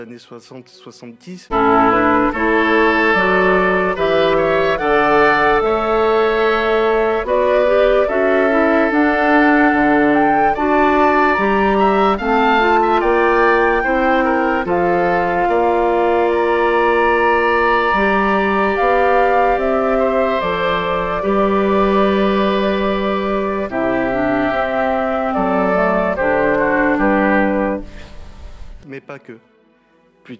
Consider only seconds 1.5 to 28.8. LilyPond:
<<
  \new Staff \with { instrumentName = "flute" } { \time 4/4 \tempo 4 = 73 a'8 b'8 cis''4 d''4 e''4 | fis''4 e''2 d''4 | e''4 fis''4. g''8 a''4 | ais''4 a''4 g''2 |
f''2 ais''2~ | ais''4 f''4 e''4 d''4~ | d''2. e''4~ | e''4 d''4 c''4 b'4 | }
  \new Staff \with { instrumentName = "oboe" } { \time 4/4 e'4 a'2 b'8 cis''8 | d''4 cis''2 b'4 | a'2. d''4~ | d''8 e''8 f''8. e''16 d''4 c''8 ais'8 |
a'4 d''2.~ | d''2~ d''8 c''4. | b'2. g'4~ | g'4 a'4 g'8 fis'8 g'4 | }
  \new Staff \with { instrumentName = "clarinet" } { \time 4/4 cis'8 d'8 e'4 fis'4 g'4 | a'2. fis'8 g'8 | fis'8 e'8 d'2 fis'4 | g'4 c'8 f'4. e'4 |
f'1 | g'2. a'4 | g'2. e'8 d'8 | c'4. a8 d'2 | }
  \new Staff \with { instrumentName = "bassoon" } { \time 4/4 a,4 a4 fis4 e4 | d4 a2 b4 | cis'4 d'4 d4 d'4 | g4 a4 ais4 c'4 |
f4 ais2. | g4 b4 c'4 f4 | g2. c4 | c'4 fis4 d4 g4 | }
>>